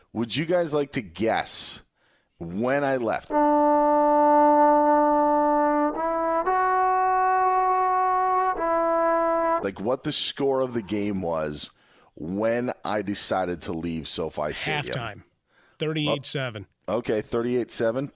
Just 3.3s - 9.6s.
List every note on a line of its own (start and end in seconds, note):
3.30 5.93 D4
5.95 6.45 E4
6.45 8.55 F#4
8.57 9.62 E4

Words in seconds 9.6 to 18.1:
Like what the score of the game was when I decided to leave SoFi Stadium? Halftime, thirty-eight seven. Oh, okay, 38-7.